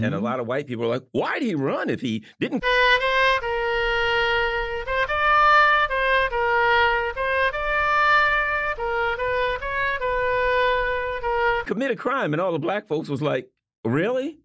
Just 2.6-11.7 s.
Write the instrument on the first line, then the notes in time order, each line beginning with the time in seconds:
oboe
2.62 B4
2.99 C5
3.41 A#4
4.86 C5
5.08 D5
5.89 C5
6.30 A#4
7.16 C5
7.52 D5
8.77 A#4
9.17 B4
9.60 C#5
10.00 B4
11.22 A#4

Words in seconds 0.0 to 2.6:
and a lot of white people were like, "Why did he run if he didn't